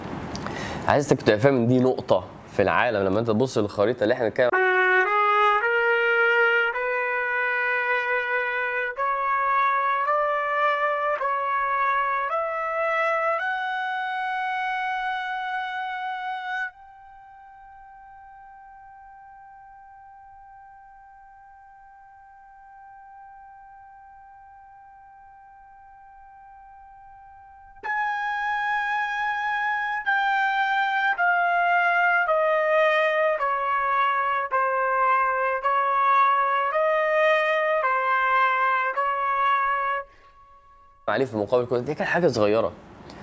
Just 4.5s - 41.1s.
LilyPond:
\new Staff \with { instrumentName = "trumpet" } { \time 4/4 \tempo 4 = 54 fis'8 gis'8 ais'4 b'2 | cis''4 d''4 cis''4 e''4 | fis''2. g''4~ | g''1~ |
g''1~ | g''4 gis''2 g''4 | f''4 dis''4 cis''4 c''4 | cis''4 dis''4 c''4 cis''4 | }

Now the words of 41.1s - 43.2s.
عليه في مقابل كل دي كانت حاجة صغيرة.